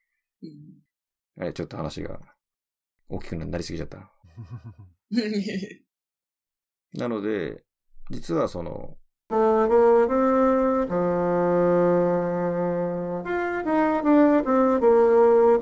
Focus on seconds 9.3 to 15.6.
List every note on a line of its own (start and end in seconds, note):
9.30 9.68 A3
9.68 10.07 A#3
10.07 10.86 C4
10.88 13.24 F3
13.24 13.63 F4
13.64 14.03 D#4
14.03 14.42 D4
14.44 14.80 C4
14.80 15.59 A#3